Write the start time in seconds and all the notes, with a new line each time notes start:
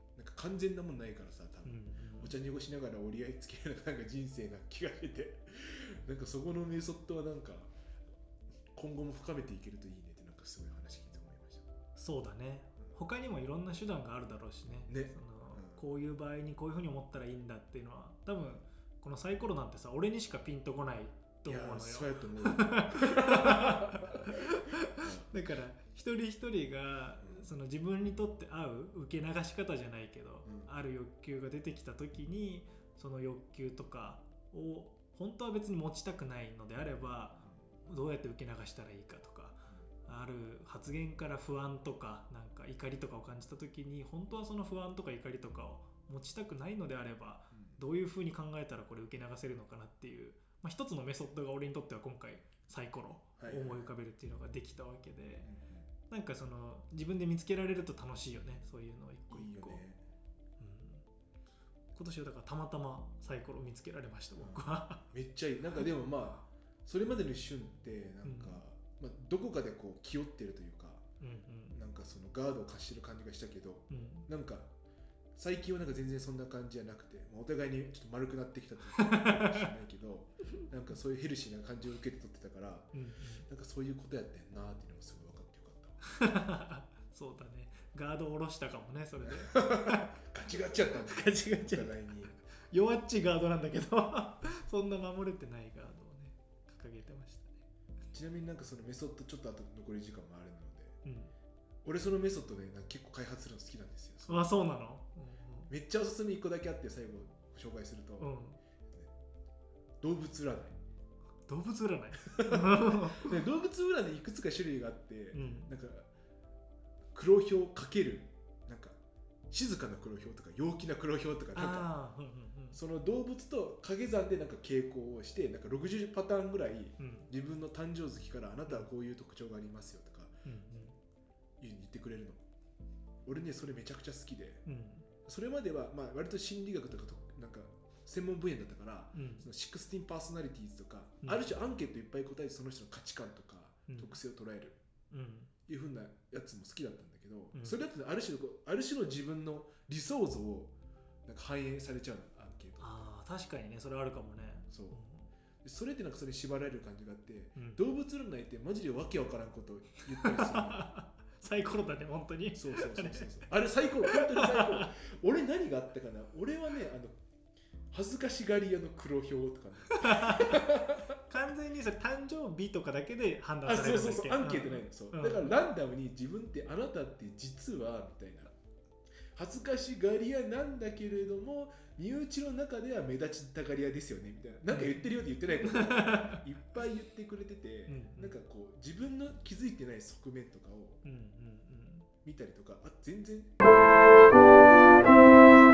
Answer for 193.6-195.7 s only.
193.60 A3 E4 A4 C5
194.31 B3 D4 G4 D5
194.70 F4
195.04 C4 E4 E5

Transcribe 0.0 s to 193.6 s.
なんか完全なもんないからさ多分、うんうんお茶濁しながら折り合いつけるなんか人生な気がしてて。なんかそこのメソッドはなんか今後も深めていけるといいねってなんかすごい話聞いて思いました。そうだね。他にもいろんな手段があるだろうしね。ね。そのうん。こういう場合にこういうふうに思ったらいいんだっていうのは多分このサイコロなんてさ俺にしかピンとこないと思うのよそうやと思うだから一人一人がうん。その自分にとって合う受け流し方じゃないけど、うん。ある欲求が出てきた時にその欲求とかを本当は別に持ちたくないのであればどうやって受け流したらいいかとかある発言から不安とかなんか怒りとかを感じた時に本当はその不安とか怒りとかを持ちたくないのであればうん。どういうふうに考えたらこれ受け流せるのかなっていう、まあ、一つのメソッドが俺にとっては今回サイコロ思い浮かべるっていうのができたわけでうなんかその自分で見つけられると楽しいよねそういうのを一個んいい一個、よね。うん、今年はだからたまたまサイコロを見つけられました僕は、めっちゃいい。なんかでもまあそれまでの旬ってなんか、まあ、どこかでこう気負ってるというかうんうん。なんかそのガードを貸してる感じがしたけどうん。なんか最近はなんか全然そんな感じじゃなくて、まあお互いにちょっと丸くなってきたっていうか もしれないけどなんかそういうヘルシーな感じを受けて取ってたからうんうん。なんかそういうことやってんなっていうのがすごい分かってよかった。わ そうだね。ガードを下ろしたかもねそれで。ガチガチやったん。だガチガチ。お互いに。弱っちいガードなんだけどそんな守れてないガードをね掲げてましたね。ちなみになんかそのメソッドちょっとあと残り時間もあるのでうん俺そのメソッドでなんか結構開発するの好きなんですよ。あそうなの？めっちゃおすすめ1個だけあって最後 紹介すると、うん、うん、動物占い。動物占い？で動物占いいくつか種類があって、うん。なんか黒ひょうかけるなんか静かな黒ひょうとか陽気な黒ひょうとかなんかうんうん その動物と掛け算でなんか傾向をしてなんか60パターンぐらいうん。自分の誕生月からあなたはこういう特徴がありますよとかうん言ってくれるの。俺ねそれめちゃくちゃ好きで。うん。それまではまあ割と心理学とかとなんか専門分野だったからうん。その16パーソナリティーズとか、うん。ある種アンケートいっぱい答えてその人の価値観とかうん。特性を捉える、うん。いうふうなやつも好きだったんだけど、うん。それだとある種のある種の自分の理想像をなんか反映されちゃうのアンケート。ああ確かにねそれあるかもね。そう。でそれってなんかそれに縛られる感じがあって、うん。動物占いってマジでわけわからんことを言ったりするのサイコロだね本当に。そうそうそうそうそう。あれサイコロ本当にサイコロ俺何があったかな？俺はねあの恥ずかしがり屋の黒ひょうとかね。完全にそれ誕生日とかだけで判断あされるんだっけ？そうそうそうアンケートないのそう、うん。だからランダムに自分ってあなたって実はみたいな恥ずかしがり屋なんだけれども身内の中では目立ちたがり屋ですよねみたいな。なんか言ってるよって言ってないことをいっぱい言ってくれてて、うんなんかこう自分の気づいてない側面とかを見たりとかあ全然